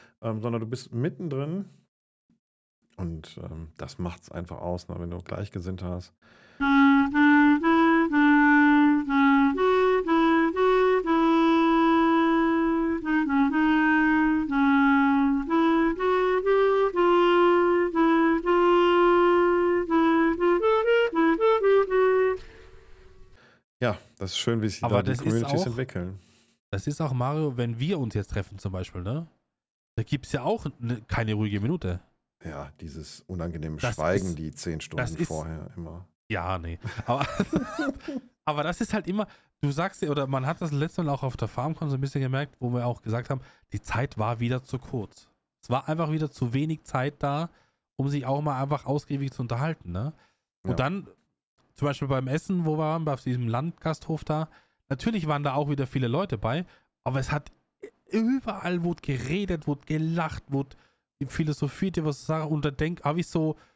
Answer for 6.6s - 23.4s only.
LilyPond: \new Staff \with { instrumentName = "clarinet" } { \time 4/4 \tempo 4 = 122 cis'4 d'4 e'4 d'4~ | d'4 cis'4 fis'4 e'4 | fis'4 e'2.~ | e'4 dis'8 cis'8 dis'2 |
cis'2 e'4 fis'4 | g'4 f'2 e'4 | f'2. e'4 | f'8 a'8 ais'8 e'8 a'8 g'8 fis'4 | }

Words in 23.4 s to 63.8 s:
Ja, das ist schön, wie sich da die Communities auch, entwickeln. Das ist auch, Mario, wenn wir uns jetzt treffen zum Beispiel, ne? Da gibt es ja auch ne, keine ruhige Minute. Ja, dieses unangenehme das Schweigen, ist, die zehn Stunden ist, vorher immer. Ja, nee. Aber, aber das ist halt immer, du sagst dir, oder man hat das letzte Mal auch auf der FarmCon so ein bisschen gemerkt, wo wir auch gesagt haben, die Zeit war wieder zu kurz. Es war einfach wieder zu wenig Zeit da, um sich auch mal einfach ausgiebig zu unterhalten. Ne? Und ja. dann, zum Beispiel beim Essen, wo wir waren, auf diesem Landgasthof da, natürlich waren da auch wieder viele Leute bei, aber es hat überall wurde geredet, wurde gelacht, wurde philosophiert, was Sache und da denk, habe ich so,